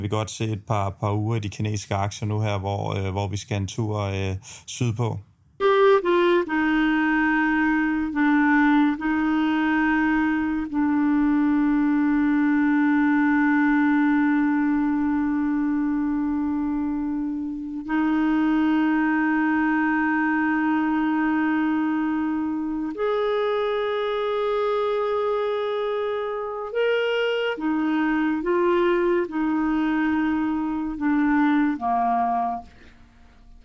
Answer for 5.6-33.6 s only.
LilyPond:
\new Staff \with { instrumentName = "clarinet" } { \time 4/4 \tempo 4 = 71 g'8 f'8 dis'2 d'4 | dis'2 d'2~ | d'1~ | d'2~ d'8 dis'4.~ |
dis'1~ | dis'8 gis'2.~ gis'8~ | gis'4 ais'4 dis'4 f'4 | dis'2 d'4 ais4 | }